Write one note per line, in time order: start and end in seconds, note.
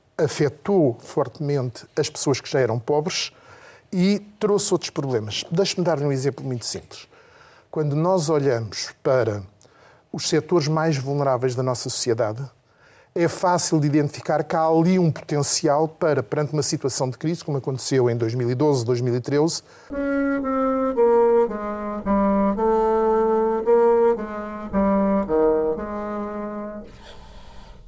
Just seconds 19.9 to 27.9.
19.90 20.42 C#4
20.42 20.95 C4
20.95 21.47 A#3
21.47 22.01 G#3
22.05 22.55 G3
22.55 23.63 A3
23.64 24.15 A#3
24.15 24.69 G#3
24.72 25.25 G3
25.26 25.75 D#3
25.75 26.83 G#3